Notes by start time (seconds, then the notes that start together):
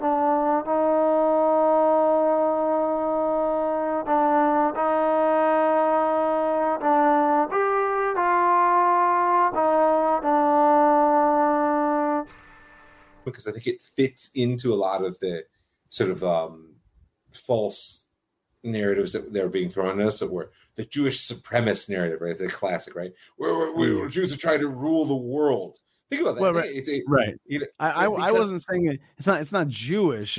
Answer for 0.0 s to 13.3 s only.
0.00 D4
0.65 D#4
4.06 D4
4.75 D#4
6.80 D4
7.51 G4
8.15 F4
9.54 D#4
10.22 D4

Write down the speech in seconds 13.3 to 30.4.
because I think it fits into a lot of the sort of um, false narratives that they're being thrown at us. That were the Jewish supremacist narrative, right? The classic, right? Where, where, where Jews are trying to rule the world. Think about that. Well, right. It's a, right you know, I, I, I wasn't saying it. It's not. It's not Jewish.